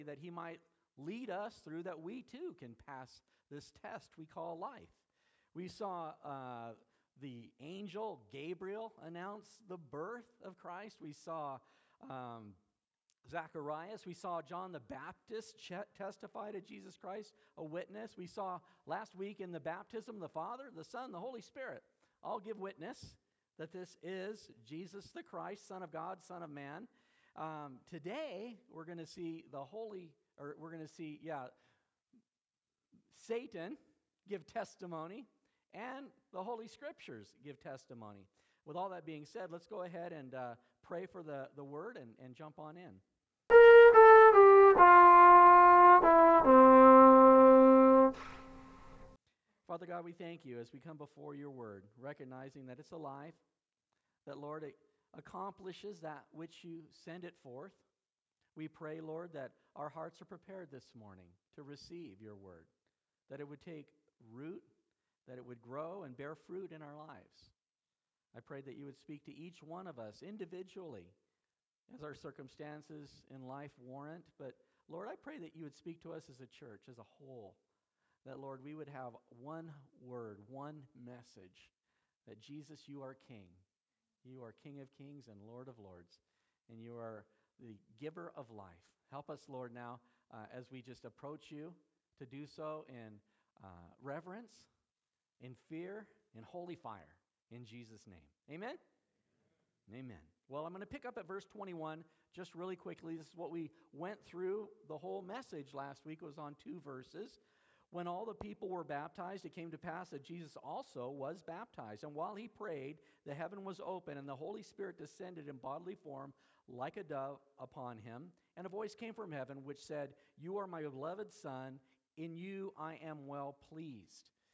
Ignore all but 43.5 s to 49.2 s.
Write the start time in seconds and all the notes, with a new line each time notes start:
43.50 A#4
43.93 A4
44.33 G4
44.78 F4
46.02 E4
46.44 C4